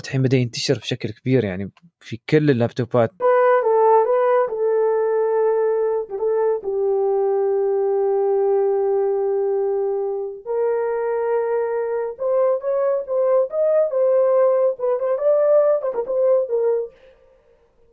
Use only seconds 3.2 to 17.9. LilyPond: \new Staff \with { instrumentName = "horn" } { \time 4/4 \tempo 4 = 140 b'4 a'4 b'4 a'4~ | a'2~ a'8. g'16 a'4 | g'1~ | g'1~ |
g'4 ais'2.~ | ais'4 c''4 cis''4 c''4 | dis''4 c''2 b'8 c''8 | d''4. c''16 ais'16 c''4 ais'4 | }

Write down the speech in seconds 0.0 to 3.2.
الحين بدأ ينتشر بشكل كبير يعني في كل اللابتوبات